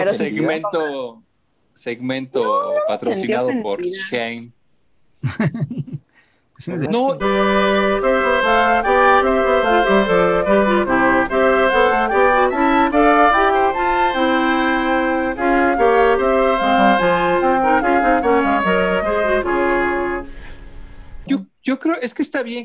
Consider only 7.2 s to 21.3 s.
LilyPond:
<<
  \new Staff \with { instrumentName = "flute" } { \time 4/4 \tempo 4 = 147 d''2 e''4 f''4 | g''4 e''4 f''8 e''8 d''4~ | d''4 c''4 e''4 fis''4 | g''4 a''4 f''4 g''4 |
a''4 g''2. | f''2 e''4 f''4 | gis''4 g''4 f''4 fis''8 f''8 | dis''2 cis''2 | }
  \new Staff \with { instrumentName = "oboe" } { \time 4/4 b'2 c''2 | d''4 c''2. | b'4 g'4 c''2 | d''4 e''4 d''4. c''8~ |
c''1 | gis'4 cis''4 c''2~ | c''4. ais'8 gis'4 cis''4~ | cis''4 c''4 gis'2 | }
  \new Staff \with { instrumentName = "clarinet" } { \time 4/4 g'2. a'4 | g'2 f'8 g'8 a'4 | g'8 f'8 e'4 g'4 a'4 | g'8 fis'8 e'4 a'4 g'4 |
f'4 e'2. | f'4 g'2 c'4 | f'4. dis'8 f'8 dis'8 cis'4 | ais'4 gis'8 fis'8 f'2 | }
  \new Staff \with { instrumentName = "bassoon" } { \time 4/4 g2 c'8 b8 a4 | b4 c'8 b8 a8 g8 f4 | g4 c4 c'4 b8 a8 | b4 cis'4 d'4 e'4 |
f'4 c'2. | cis'4 ais4 c'4 gis8 g8 | f4 c'4 cis'8 c'8 ais8 gis8 | fis4 gis4 cis2 | }
>>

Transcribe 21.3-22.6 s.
yo, yo creo, es que está bien,